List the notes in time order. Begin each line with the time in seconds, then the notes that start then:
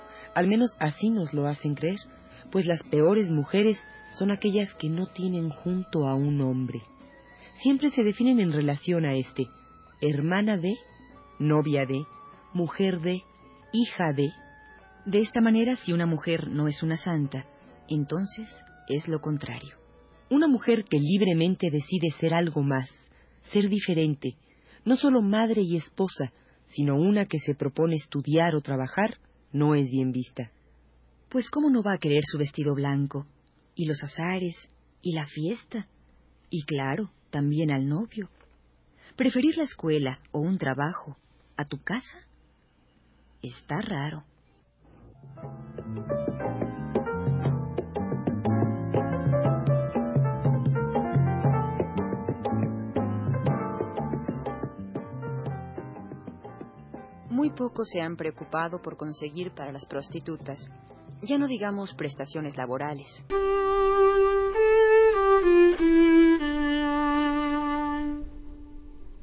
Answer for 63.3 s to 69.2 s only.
63.30 G4
64.54 A4
65.13 G4
65.42 F4
65.79 E4
66.39 D4